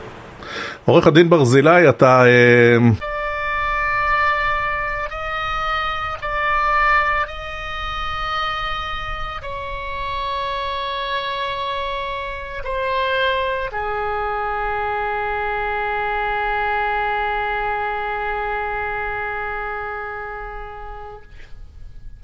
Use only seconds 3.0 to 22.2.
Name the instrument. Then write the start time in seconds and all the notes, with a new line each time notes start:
oboe
3.00 D5
5.09 D#5
6.21 D5
7.27 D#5
9.41 C#5
12.63 C5
13.71 G#4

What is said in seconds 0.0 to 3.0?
עורך הדין ברזילי, אתה אה,